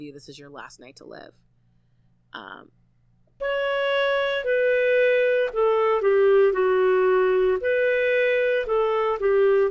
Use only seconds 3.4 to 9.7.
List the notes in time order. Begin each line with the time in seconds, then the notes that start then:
3.40 C#5
4.44 B4
5.53 A4
6.01 G4
6.52 F#4
7.60 B4
8.66 A4
9.19 G4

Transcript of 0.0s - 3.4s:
you, this is your last night to live. Um,